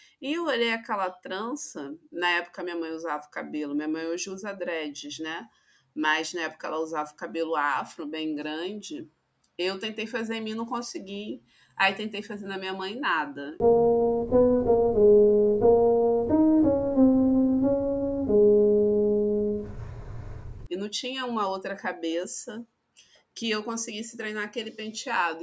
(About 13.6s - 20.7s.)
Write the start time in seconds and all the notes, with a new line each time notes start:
13.60 A#3
14.31 B3
14.66 A#3
14.93 G#3
15.61 A#3
16.29 D#4
16.63 C#4
16.95 C4
17.61 C#4
18.27 G#3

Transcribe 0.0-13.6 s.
E eu olhei aquela trança, na época minha mãe usava o cabelo, minha mãe hoje usa dreads, né? Mas na época ela usava o cabelo afro, bem grande. Eu tentei fazer em mim, não consegui. Aí tentei fazer na minha mãe nada.